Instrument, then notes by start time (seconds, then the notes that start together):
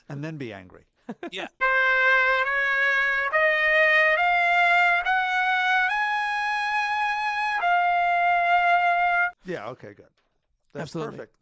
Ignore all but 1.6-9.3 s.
trumpet
1.60 C5
2.44 C#5
3.31 D#5
4.16 F5
5.04 F#5
5.89 G#5
7.60 F5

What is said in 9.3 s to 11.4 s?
Yeah. Okay. Good. That's absolutely, perfect.